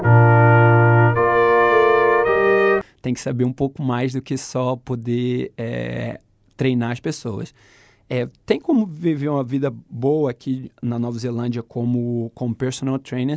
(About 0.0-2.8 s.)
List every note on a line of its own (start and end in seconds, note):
0.00 1.16 A#2
0.00 1.14 D4
0.00 1.12 F4
0.00 1.15 A#4
1.13 1.69 A#3
1.13 2.26 F4
1.13 2.81 A#4
1.13 2.24 D5
1.69 2.25 A3
2.24 2.81 G3
2.24 2.81 G4
2.24 2.80 D#5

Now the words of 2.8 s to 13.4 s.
Tem que saber um pouco mais do que só poder é, treinar as pessoas. É, tem como viver uma vida boa aqui na Nova Zelândia como, como personal trainer,